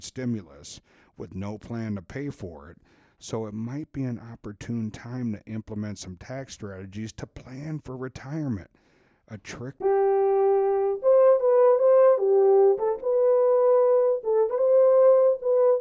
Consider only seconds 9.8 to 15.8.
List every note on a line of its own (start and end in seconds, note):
9.80 11.00 G4
11.02 11.40 C5
11.40 11.79 B4
11.79 12.17 C5
12.17 12.77 G4
12.78 12.98 A4
13.02 14.22 B4
14.23 14.50 A4
14.50 14.57 B4
14.57 15.37 C5
15.41 15.81 B4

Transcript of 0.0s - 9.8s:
stimulus with no plan to pay for it. So it might be an opportune time to implement some tax strategies to plan for retirement a trick